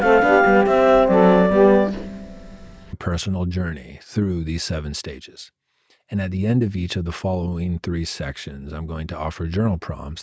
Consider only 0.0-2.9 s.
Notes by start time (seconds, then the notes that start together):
0.00 A3 C4 A4 F5
0.21 B3 D4 G4
0.44 G3 B3
0.63 C4 E5
1.07 F#3 A4 D5
1.48 G3 B3 G4